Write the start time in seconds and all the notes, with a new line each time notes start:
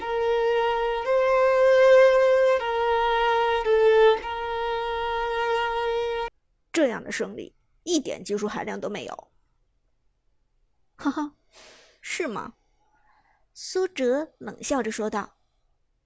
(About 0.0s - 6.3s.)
0.00 A#4
1.05 C5
2.59 A#4
3.65 A4
4.22 A#4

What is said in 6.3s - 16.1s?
这样的胜利一点技术含量都没有。哈哈，是吗？苏哲冷笑着说道。